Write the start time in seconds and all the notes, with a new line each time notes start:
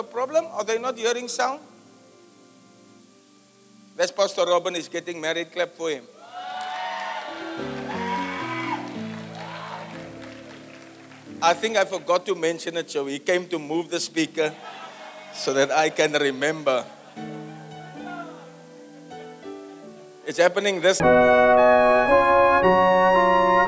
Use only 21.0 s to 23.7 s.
21.00 B3 F#4 D#5 F#5
21.57 G#5
22.06 C#4 F4 C#5
22.62 F#3 F#4 A#5
23.14 F4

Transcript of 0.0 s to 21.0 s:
problem? Are they not hearing sound? That's Pastor Robin is getting married. Clap for him. I think I forgot to mention it, so he came to move the speaker so that I can remember. It's happening this